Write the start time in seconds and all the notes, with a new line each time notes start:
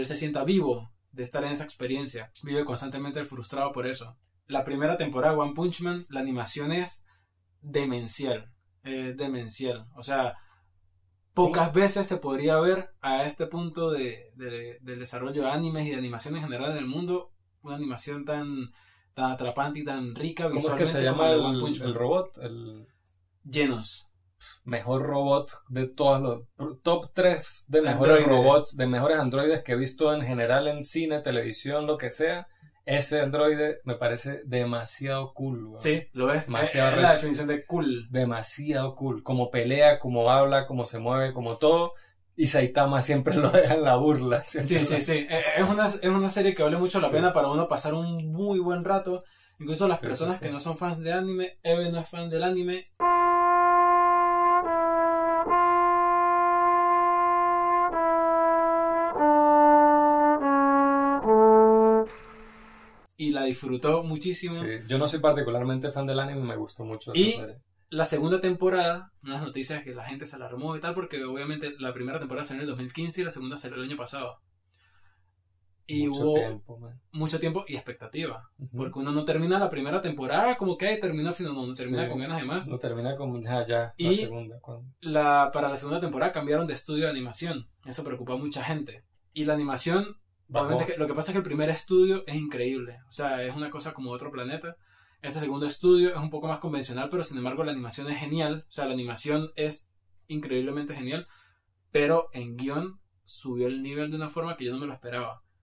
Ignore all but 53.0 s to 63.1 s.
53.00 F4
54.64 E4
55.48 F4
57.91 E4
59.18 D4
60.39 C#4
61.24 A3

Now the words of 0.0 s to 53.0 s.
él se sienta vivo de estar en esa experiencia. Vive constantemente frustrado por eso. La primera temporada One Punch Man, la animación es demencial. Es demencial. O sea, pocas veces se podría ver a este punto de, del desarrollo de animes y de animación en general en el mundo una animación tan tan atrapante y tan rica visualmente. ¿Cómo es que se llama el, el, robot? El... Llenos. Mejor robot de todos los... Top 3 de mejores robots, de mejores androides que he visto en general en cine, televisión, lo que sea. Ese androide me parece demasiado cool. Sí, lo es. Demasiado es, la definición de cool. Demasiado cool. Como pelea, como habla, como se mueve, como todo y Saitama siempre lo deja en la burla. Sí, sí, sí. Eh, es una, es una serie que vale mucho la pena para uno pasar un muy buen rato. Incluso las personas que no son fans de anime, Eve no es fan del anime